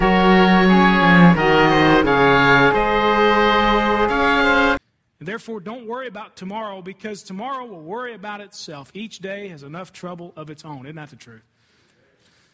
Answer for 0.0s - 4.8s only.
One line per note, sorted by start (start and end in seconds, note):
0.00 1.00 F#3
0.00 0.66 F#4
0.00 0.68 A#4
0.00 1.37 C#5
0.66 1.35 C#4
0.66 1.35 G#4
1.00 1.34 F3
1.35 2.03 D#3
1.35 2.03 F#4
1.35 1.69 A#4
1.35 2.05 D#5
1.70 2.04 C5
2.03 2.71 C#3
2.03 4.76 G#4
2.03 2.73 C#5
2.03 2.73 F5
2.73 4.09 G#3
2.73 4.09 C5
2.73 4.08 D#5
4.08 4.77 C#4
4.08 4.43 C#5
4.08 4.76 F5
4.43 4.77 C5